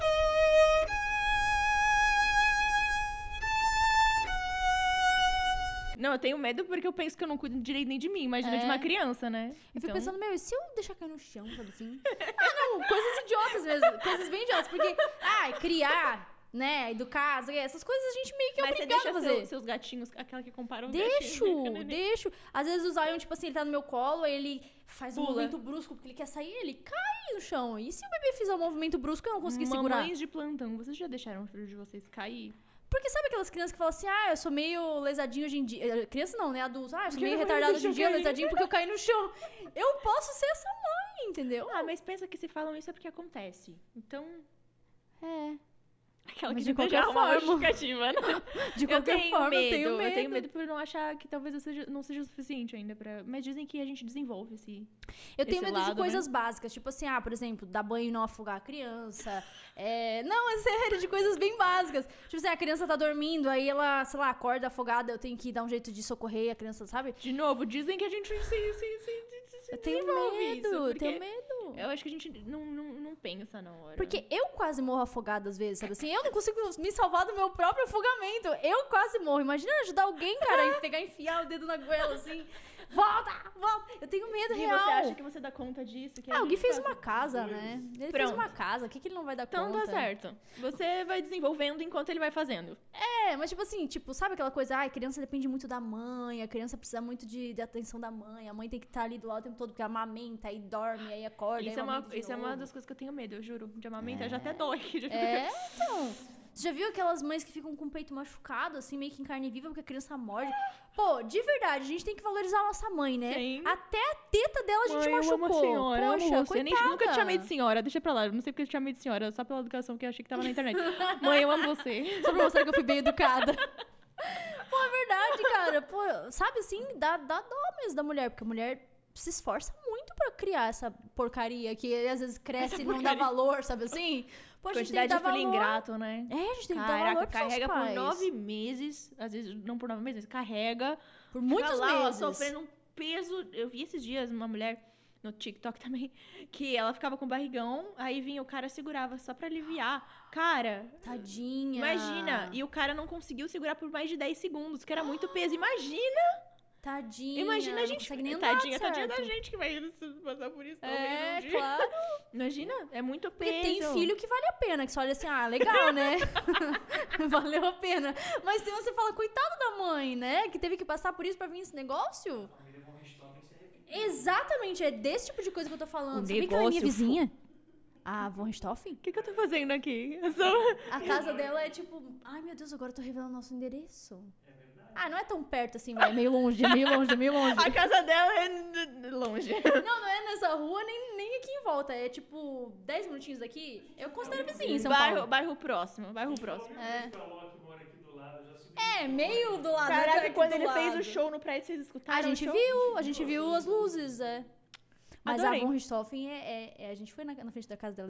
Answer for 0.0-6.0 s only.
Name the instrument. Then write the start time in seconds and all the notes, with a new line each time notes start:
violin
0.00 D#5
0.87 G#5
3.41 A5
4.26 F#5